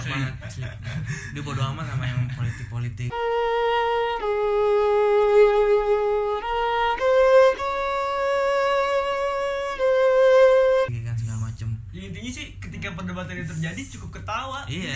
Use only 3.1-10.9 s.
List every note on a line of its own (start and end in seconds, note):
3.10 4.20 A#4
4.20 6.41 G#4
6.41 6.97 A#4
6.99 7.54 C5
7.57 9.78 C#5
9.78 10.88 C5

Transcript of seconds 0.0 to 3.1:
asli. banget, asli. dia bodo amat sama yang politik-politik